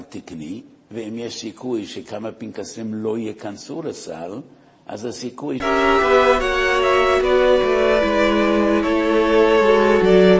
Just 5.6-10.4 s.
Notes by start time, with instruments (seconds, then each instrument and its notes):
5.60 cello C#4, viola G4, violin A#4 E5
6.01 cello B3, violin B4
6.38 cello A#3, viola F#4, violin C#5 F#5
6.82 violin E5
7.20 cello B3, violin B4 D5
7.63 cello A3
8.00 cello G#3, viola E4
8.82 cello A3, violin A4 C#5
9.60 cello G#3, viola F#4
10.01 cello F#3, violin D5